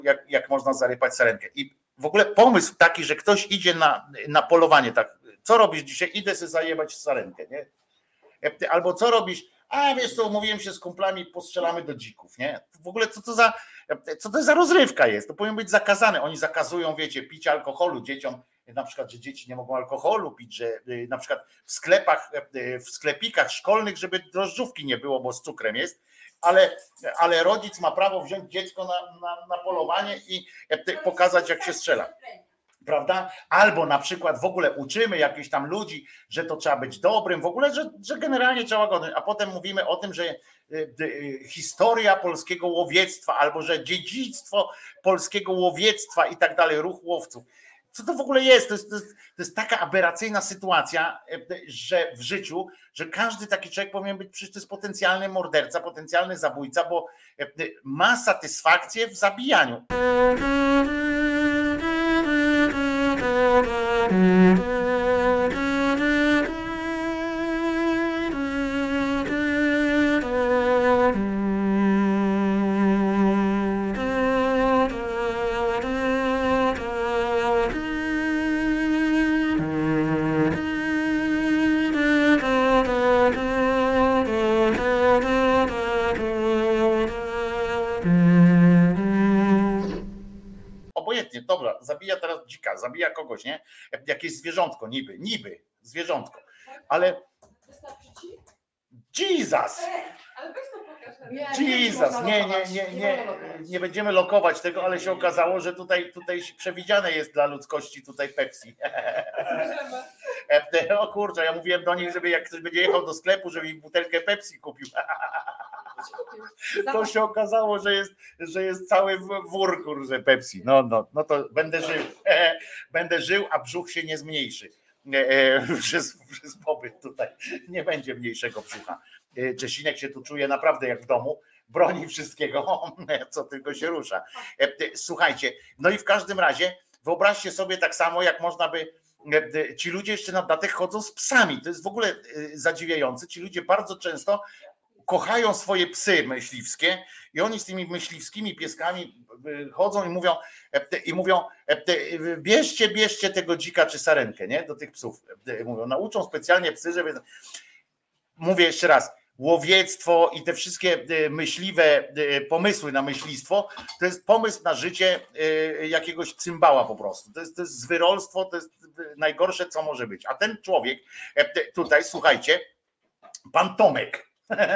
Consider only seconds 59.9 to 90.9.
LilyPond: \new Staff \with { instrumentName = "cello" } { \time 4/4 \tempo 4 = 64 b8 cis'8 d'4 e'8 d'8 cis'8 b8 | ais8 fis8 b4 cis'8 d'8 e'4~ | e'4 cis'4 d'4 b4 | g2. c'4 |
ais4 c'4 ais4 dis'4~ | dis'4 dis4 dis'4. d'8 | c'8 b8 c'4 a8 b8 c'8 ais8 | a4 ais4 f4 g4 | }